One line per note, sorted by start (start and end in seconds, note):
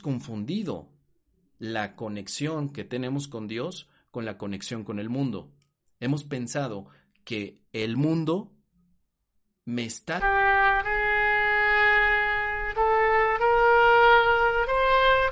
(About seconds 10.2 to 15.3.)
10.20 10.83 G4
10.83 12.75 G#4
12.76 13.39 A4
13.39 14.67 A#4
14.67 15.31 C5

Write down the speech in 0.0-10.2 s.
confundido la conexión que tenemos con Dios con la conexión con el mundo. Hemos pensado que el mundo me está